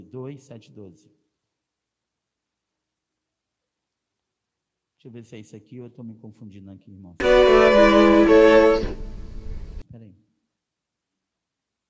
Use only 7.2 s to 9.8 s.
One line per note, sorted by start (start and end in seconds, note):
7.20 7.46 B3
7.20 7.73 F#4
7.20 8.26 B4
7.20 8.27 D5
7.46 7.72 A3
7.72 8.24 G#3
7.72 8.82 E4
8.26 8.81 A3
8.26 8.78 A4
8.26 8.80 C#5